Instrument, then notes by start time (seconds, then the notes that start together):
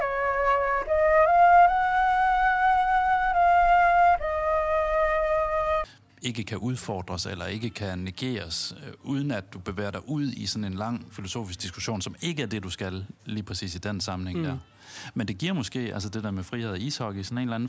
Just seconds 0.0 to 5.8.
flute
0.00 C#5
0.87 D#5
1.26 F5
1.67 F#5
3.33 F5
4.19 D#5